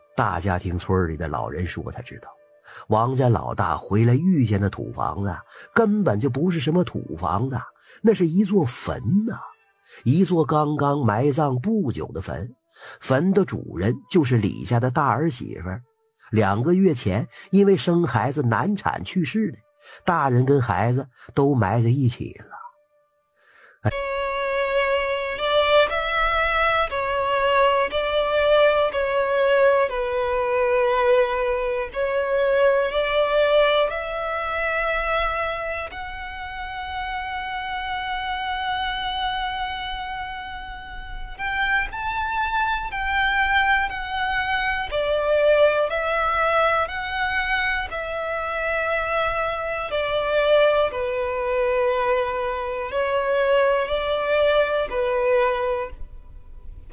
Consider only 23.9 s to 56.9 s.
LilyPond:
\new Staff \with { instrumentName = "violin" } { \time 4/4 \tempo 4 = 60 cis''4. d''8 e''4 cis''4 | d''4 cis''4 b'2 | cis''4 d''4 e''2 | fis''1~ |
fis''4. g''8 a''4 g''4 | fis''4 d''4 e''4 fis''4 | e''2 d''4 b'4~ | b'4 cis''4 d''4 b'4 | }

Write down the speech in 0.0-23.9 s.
大家听村里的老人说才知道，王家老大回来遇见的土房子根本就不是什么土房子，那是一座坟呐，一座刚刚埋葬不久的坟。坟的主人就是李家的大儿媳妇。两个月前，因为生孩子难产去世的，大人跟孩子都埋在一起了。